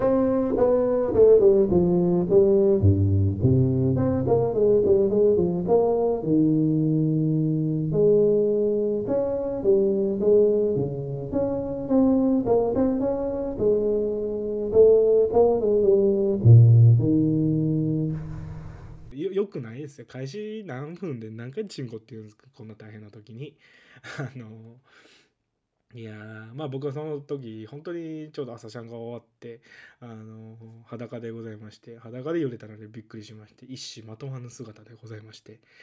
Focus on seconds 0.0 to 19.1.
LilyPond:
\new Staff \with { instrumentName = "tuba" } { \time 4/4 \tempo 4 = 106 c'4 b4 a8 g8 f4 | g4 g,4 c4 c'8 ais8 | gis8 g8 gis8 f8 ais4 dis4~ | dis2 gis2 |
cis'4 g4 gis4 cis4 | cis'4 c'4 ais8 c'8 cis'4 | gis2 a4 ais8 gis8 | g4 ais,4 dis2 | }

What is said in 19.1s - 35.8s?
よよくないですよ。開始何分で何回チンコっていうんですか？こんな大変な時に。あのいやーまあ僕はその時本当にちょうど朝シャンが終わってあの裸でございまして裸で揺れたのでびっくりしまして一糸まとわぬ姿でございまして